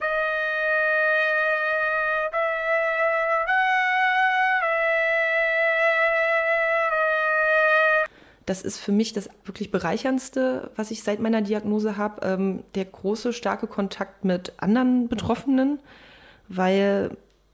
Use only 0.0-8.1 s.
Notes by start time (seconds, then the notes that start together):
0.00 D#5
2.32 E5
3.46 F#5
4.61 E5
6.90 D#5